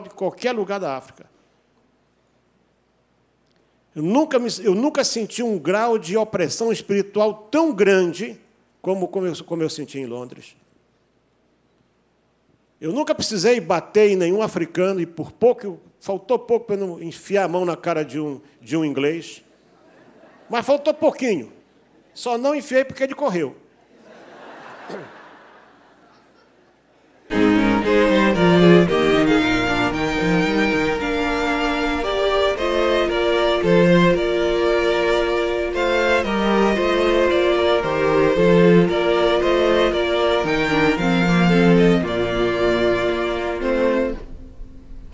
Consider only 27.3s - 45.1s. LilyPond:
<<
  \new Staff \with { instrumentName = "violin" } { \time 4/4 \tempo 4 = 114 gis'8 ais'8 c''4 d''4 dis''8. f''16~ | f''4 g''2 f''4~ | f''4 d''4 dis''4 d''4 | c''4 d''2. |
f''4 dis''2 d''4 | c''2 d''4 dis''4 | d''4 g''4 f''4. dis''8 | d''2. c''4 | }
  \new Staff \with { instrumentName = "violin" } { \time 4/4 dis'4 gis'8 c''8 ais'8 gis'8 g'8. gis'16 | ais'1~ | ais'2 c''4 ais'4 | a'8 c''8 ais'2. |
c''4 ais'4 c''4. ais'8~ | ais'4 a'4 ais'4 c''4 | ais'2. a'4 | f'1 | }
  \new Staff \with { instrumentName = "viola" } { \time 4/4 c'8 cis'8 dis'4 f'4 ais8 dis'8~ | dis'8 d'8 dis'2 d'4~ | d'4 g'4 f'2~ | f'1~ |
f'4 g'4 f'2 | g'4 f'2.~ | f'4 dis'8 d'8 c'8 ais8 c'4 | ais2. c'4 | }
  \new Staff \with { instrumentName = "cello" } { \time 4/4 gis,4 gis8 g8 f4 dis4 | ais,4 dis8 f8 g8 dis8 ais4~ | ais2 a4 ais4 | f4 ais2. |
a4 g4 a4 ais4 | dis4 f4 ais4 a4 | ais4 dis4 f2 | ais,2 ais4 a4 | }
>>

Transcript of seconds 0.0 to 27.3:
do que qualquer lugar da África. Eu nunca, me, eu nunca senti um grau de opressão espiritual tão grande como, como, eu, como eu senti em Londres. Eu nunca precisei bater em nenhum africano e por pouco, faltou pouco para não enfiar a mão na cara de um, de um inglês. Mas faltou pouquinho. Só não enfiei porque ele correu.